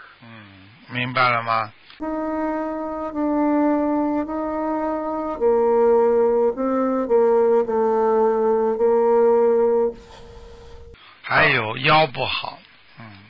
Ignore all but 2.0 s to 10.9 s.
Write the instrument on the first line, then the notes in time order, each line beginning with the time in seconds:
bassoon
2.00 D#4
3.13 D4
4.25 D#4
5.39 A#3
6.55 C4
7.08 A#3
7.66 A3
8.77 A#3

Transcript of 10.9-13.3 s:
还有腰不好，嗯，